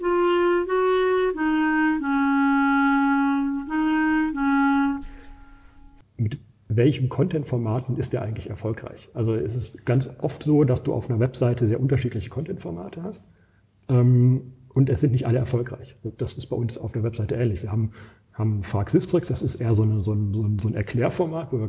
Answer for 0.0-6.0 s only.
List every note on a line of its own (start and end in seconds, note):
0.00 0.65 F4
0.65 1.32 F#4
1.33 1.99 D#4
1.99 3.65 C#4
3.66 4.32 D#4
4.32 4.98 C#4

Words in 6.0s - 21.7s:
mit welchem Content-Formaten ist der eigentlich erfolgreich. Also es ist ganz oft so, dass du auf einer Webseite sehr unterschiedliche Content-Formate hast. Ähm, und es sind nicht alle erfolgreich. Das ist bei uns auf der Webseite ähnlich. Wir haben haben Frag Sistrix, das ist eher so, eine, so, ein, so ein Erklärformat, wo wir